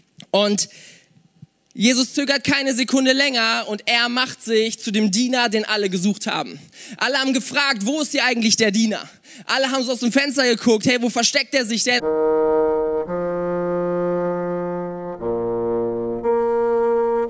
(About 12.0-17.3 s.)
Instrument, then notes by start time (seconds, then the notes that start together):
bassoon
12.00 D#3
13.06 F3
15.19 A#2
16.22 A#3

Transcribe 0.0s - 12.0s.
Und Jesus zögert keine Sekunde länger und er macht sich zu dem Diener, den alle gesucht haben. Alle haben gefragt, wo ist hier eigentlich der Diener? Alle haben so aus dem Fenster geguckt, hey, wo versteckt er sich denn?